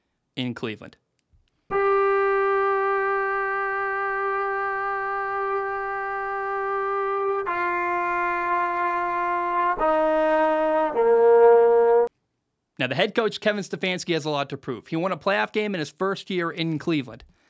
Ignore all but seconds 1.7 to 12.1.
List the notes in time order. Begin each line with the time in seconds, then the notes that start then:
1.70 G4
7.46 F4
9.79 D#4
10.93 A#3